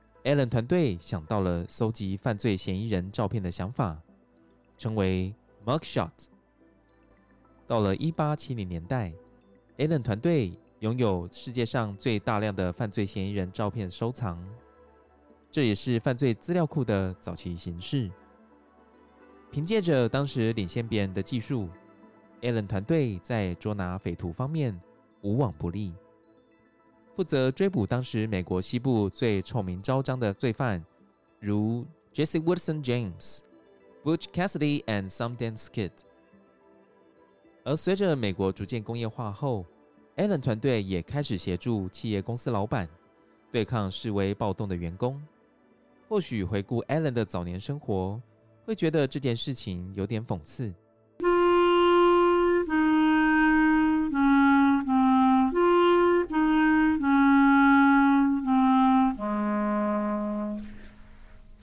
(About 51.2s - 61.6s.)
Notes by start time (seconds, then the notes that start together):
51.20 F4
52.66 D#4
54.10 C#4
54.84 C4
55.52 F4
56.30 D#4
56.98 C#4
58.42 C4
59.15 G#3